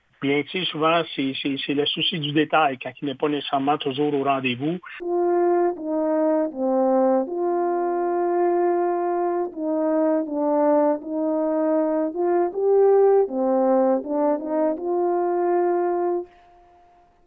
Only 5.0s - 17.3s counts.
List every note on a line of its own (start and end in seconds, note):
5.00 5.75 F4
5.76 6.51 D#4
6.51 7.26 C4
7.26 9.51 F4
9.52 10.25 D#4
10.25 11.00 D4
11.01 12.14 D#4
12.14 12.51 F4
12.53 13.27 G4
13.27 14.02 C4
14.04 14.39 D4
14.39 14.76 D#4
14.76 16.26 F4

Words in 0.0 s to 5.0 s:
Bien, tu souvent, c'est le souci du détail quand il n'est pas nécessairement toujours au rendez-vous.